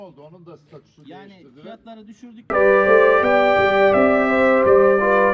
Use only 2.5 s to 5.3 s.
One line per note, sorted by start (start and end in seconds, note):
2.50 2.86 G3
2.50 4.97 G4
2.50 2.85 B4
2.50 3.23 D5
2.85 3.21 A3
2.85 3.20 C5
3.21 3.57 B3
3.21 4.29 D5
3.21 3.93 G5
3.57 3.93 G3
3.93 4.64 C4
3.93 4.63 E5
4.29 4.99 C5
4.65 5.34 G3
4.65 5.34 D5
5.00 5.34 F4
5.00 5.34 B4